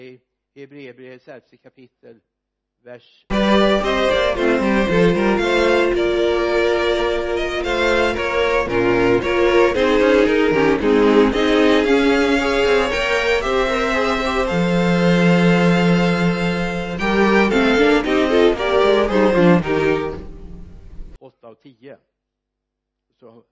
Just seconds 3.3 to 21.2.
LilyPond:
<<
  \new Staff \with { instrumentName = "violin" } { \time 4/4 \tempo 4 = 114 d''4 dis''8 d''8 c''2 | f''4 d''2~ d''8. dis''16~ | dis''16 f''4 cis''4 ais'4 cis''8.~ | cis''16 c''4 ais'4 gis'4 dis''8.~ |
dis''16 f''2 g''4 e''8.~ | e''4~ e''16 f''2~ f''8.~ | f''2 g''4 f''4 | dis''4 d''4 c''4 ais'4 | }
  \new Staff \with { instrumentName = "violin" } { \time 4/4 b'4 c''4 f'8 g'8 a'8 ais'8 | c''4 ais'2.~ | ais'16 c''4 ais'4 f'4 ais'8.~ | ais'16 gis'4. g'8 dis'4 gis'8.~ |
gis'4~ gis'16 cis''2 c''8.~ | c''1~ | c''2 ais'4 a'4 | g'8 a'8 ais'4 dis'8 f'8 g'4 | }
  \new Staff \with { instrumentName = "viola" } { \time 4/4 g'2 c'4 f'4~ | f'1~ | f'2~ f'16 cis'4 f'8.~ | f'16 dis'4. cis'8 c'4 dis'8.~ |
dis'16 cis'4 gis'4 ais'4 g'8 ais'16~ | ais'16 gis'8 g'8 a'2~ a'8.~ | a'2 g'4 c'8 d'8 | dis'8 f'8 g'4 gis'8 d'8 dis'4 | }
  \new Staff \with { instrumentName = "cello" } { \time 4/4 g4 c'8 ais8 a8 g8 f8 g8 | a4 ais2.~ | ais16 a4 ais4 ais,4 ais8.~ | ais16 c'8 cis'8 dis'8 dis8 gis4 c'8.~ |
c'16 cis'4. c'8 ais4 c'8.~ | c'4~ c'16 f2~ f8.~ | f2 g4 a8 ais8 | c'4 ais8 gis8 g8 f8 dis4 | }
>>